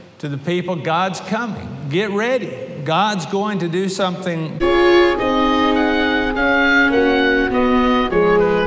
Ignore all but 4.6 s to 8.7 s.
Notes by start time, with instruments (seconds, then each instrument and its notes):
4.60 tuba C#4, viola F4, horn G#4, oboe C#5
5.17 tuba C4, viola D#4, oboe D#5
5.75 oboe F#5
6.35 tuba C#4, viola C#4, oboe F5
6.89 tuba A#3, horn F#4, oboe F#5
7.50 viola B3, tuba B3, oboe D#5
8.10 tuba F3, viola G#3, horn G#4, oboe C#5
8.39 oboe B4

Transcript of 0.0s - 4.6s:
to the people, God's coming. Get ready. God's going to do something